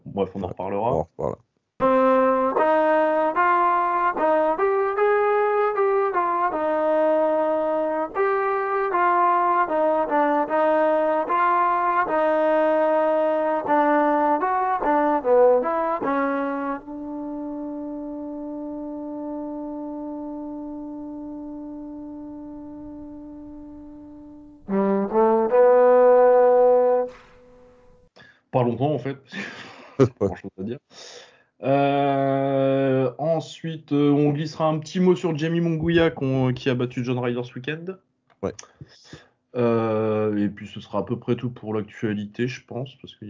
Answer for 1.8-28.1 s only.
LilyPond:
\new Staff \with { instrumentName = "trombone" } { \time 4/4 \tempo 4 = 76 c'4 dis'4 f'4 dis'8 g'8 | gis'4 g'8 f'8 dis'2 | g'4 f'4 dis'8 d'8 dis'4 | f'4 dis'2 d'4 |
fis'8 d'8 b8 e'8 cis'4 d'4~ | d'1~ | d'1~ | d'4 g8 a8 b2 | }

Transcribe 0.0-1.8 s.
Bref, on en reparlera. Voilà.